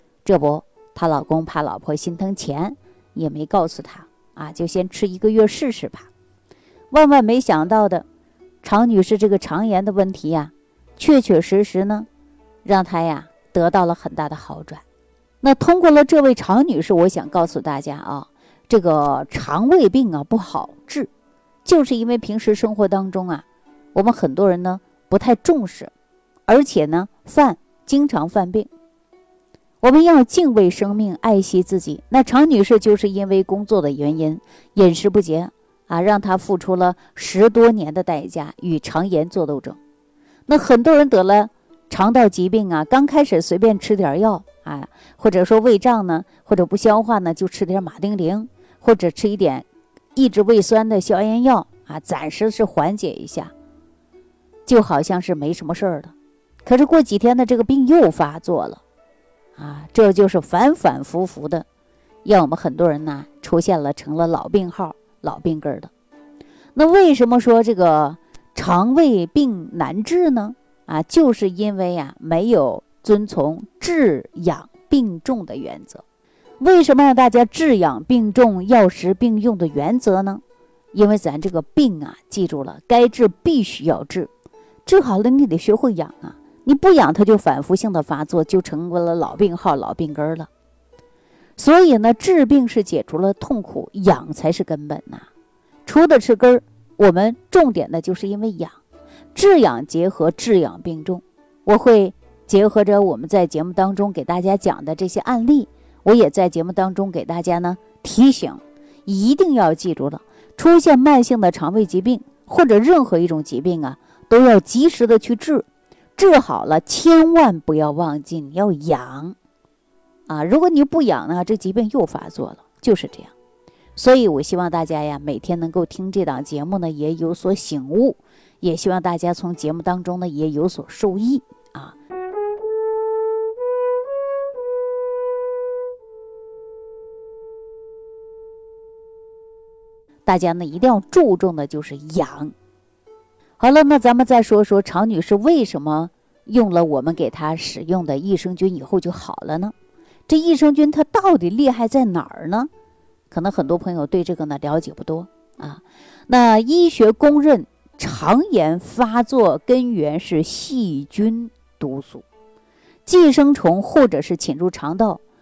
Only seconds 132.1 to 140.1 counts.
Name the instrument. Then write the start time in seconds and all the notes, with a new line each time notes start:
horn
132.10 F#4
132.32 G#4
132.59 A4
133.56 B4
134.04 C#5
134.54 B4
135.99 A4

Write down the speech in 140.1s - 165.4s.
大家呢一定要注重的就是养。好了，那咱们再说说常女士为什么用了我们给她使用的益生菌以后就好了呢？这益生菌它到底厉害在哪儿呢？可能很多朋友对这个呢了解不多啊。那医学公认，肠炎发作根源是细菌毒素、寄生虫或者是侵入肠道，